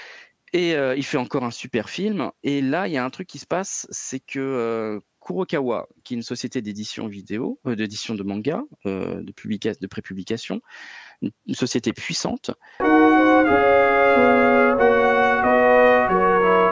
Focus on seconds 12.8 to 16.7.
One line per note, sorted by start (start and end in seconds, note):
12.80 13.48 D#4
12.80 13.45 F#4
12.80 13.15 A#4
12.80 13.45 F#5
13.16 13.49 C5
13.45 14.14 C#4
13.45 14.77 G#4
13.45 15.43 C#5
13.45 14.75 F5
14.14 14.77 B3
14.77 15.42 A#3
14.77 16.41 F#4
14.77 15.42 F#5
15.42 16.08 B3
15.42 16.08 B4
15.42 16.08 D#5
16.08 16.71 F#3
16.08 16.71 A#4
16.08 16.71 C#5
16.41 16.71 E4